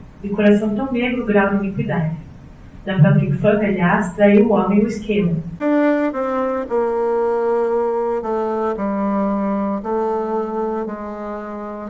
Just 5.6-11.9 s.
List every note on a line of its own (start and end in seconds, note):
5.60 6.13 D4
6.13 6.65 C4
6.69 8.22 A#3
8.22 8.74 A3
8.76 9.82 G3
9.82 10.86 A3
10.86 11.90 G#3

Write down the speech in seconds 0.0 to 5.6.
de coração tão negro grau de iniquidade. Da própria infâmia, aliás, traiu o homem o esquema,